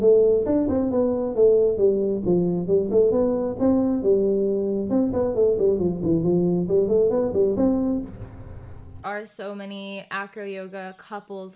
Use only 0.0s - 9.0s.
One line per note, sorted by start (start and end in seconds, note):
0.00 0.44 A3
0.45 0.67 D4
0.68 0.91 C4
0.91 1.35 B3
1.35 1.77 A3
1.77 2.22 G3
2.25 2.67 F3
2.67 2.89 G3
2.91 3.11 A3
3.11 3.56 B3
3.59 4.02 C4
4.02 4.89 G3
4.89 5.12 C4
5.13 5.35 B3
5.35 5.57 A3
5.58 5.79 G3
5.79 6.01 F3
6.03 6.23 E3
6.23 6.67 F3
6.68 6.88 G3
6.88 7.10 A3
7.10 7.32 B3
7.33 7.55 G3
7.56 8.01 C4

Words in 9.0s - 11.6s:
are so many acro yoga couples